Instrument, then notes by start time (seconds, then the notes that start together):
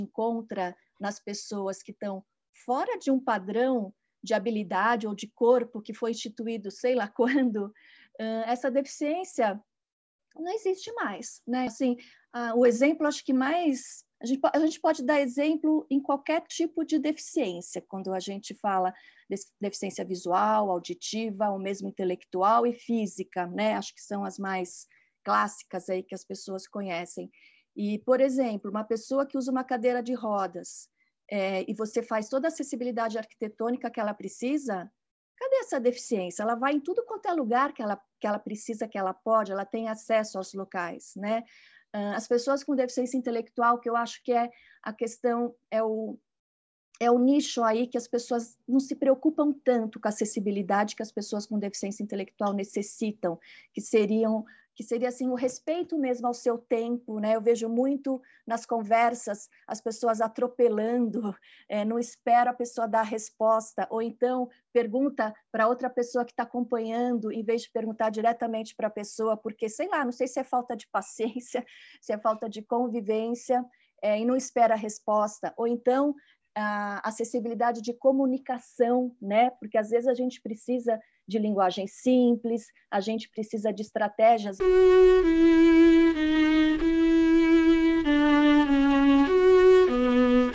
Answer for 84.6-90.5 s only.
viola
84.60 F#4
85.23 E4
86.14 D#4
86.81 E4
88.04 D4
88.66 C#4
89.27 F#4
89.88 B3